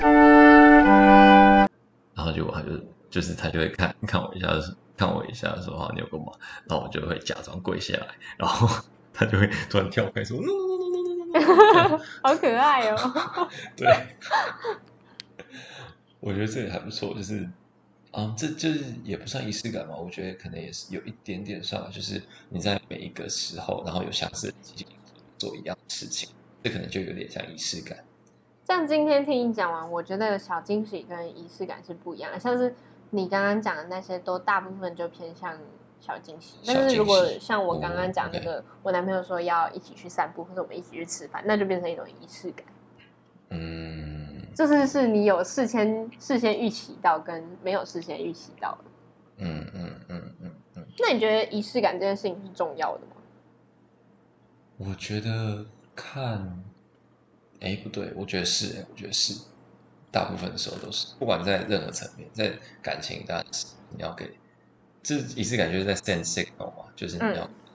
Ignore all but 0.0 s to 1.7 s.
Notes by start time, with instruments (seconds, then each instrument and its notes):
0.00 bassoon D4, clarinet D4, oboe A4, flute F#5
0.83 bassoon G3, oboe B4, flute G5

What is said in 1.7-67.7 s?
然后结果他就就是他就会看看我一下，看我一下说：“好，你有空吗？”然后我就会假装跪下来，然后他就会突然跳开说：“好可爱哦！”对，我觉得这也还不错，就是。嗯，这就是也不算仪式感嘛。我觉得可能也是有一点点上，就是你在每一个时候，然后有相似的情景做一样的事情，这可能就有点像仪式感。像今天听你讲完，我觉得小惊喜跟仪式感是不一样的。像是你刚刚讲的那些，都大部分就偏向小惊喜。小惊喜。但是如果像我刚刚讲那个，哦 okay、我男朋友说要一起去散步，或者我们一起去吃饭，那就变成一种仪式感。嗯。就是是你有事先事先预期到，跟没有事先预期到的。嗯嗯嗯嗯嗯。那你觉得仪式感这件事情是重要的吗？我觉得看，哎，不对，我觉得是，哎，我觉得是，大部分的时候都是，不管在任何层面，在感情当然是你要给，这仪式感就是在 send signal 嘛，就是你要